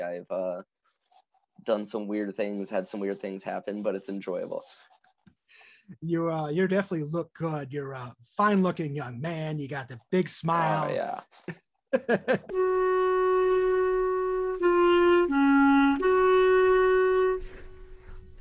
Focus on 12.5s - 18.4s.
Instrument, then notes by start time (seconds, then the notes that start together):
clarinet
12.50 F#4
14.60 F4
15.27 C#4
15.99 F#4